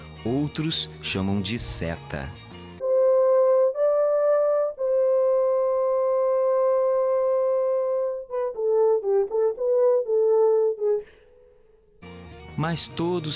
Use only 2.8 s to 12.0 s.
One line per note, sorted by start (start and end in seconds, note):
2.80 3.74 C5
3.74 4.72 D5
4.77 8.29 C5
8.29 8.54 B4
8.55 9.02 A4
9.02 9.27 G4
9.30 9.54 A4
9.57 10.05 B4
10.05 10.77 A4
10.77 11.02 G#4